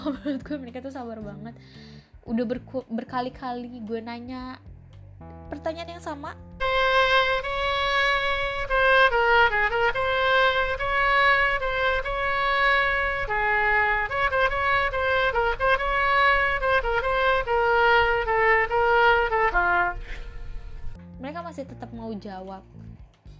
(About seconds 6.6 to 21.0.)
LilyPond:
\new Staff \with { instrumentName = "oboe" } { \time 4/4 \tempo 4 = 144 c''2 cis''2~ | cis''4 c''4 ais'4 gis'8 ais'8 | c''2 cis''2 | c''4 cis''2. |
gis'2 cis''8 c''8 cis''4 | c''4 ais'8 c''8 cis''2 | c''8 ais'8 c''4 ais'2 | a'4 ais'4. a'8 f'4 | }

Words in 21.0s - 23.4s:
mereka masih tetap mau jawab.